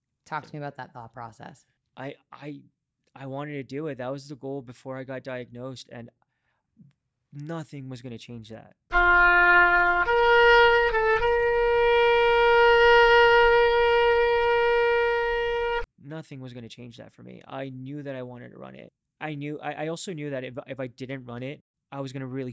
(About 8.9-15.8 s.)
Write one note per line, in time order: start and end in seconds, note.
8.92 10.05 F4
10.05 10.92 A#4
10.92 11.20 A4
11.20 15.82 A#4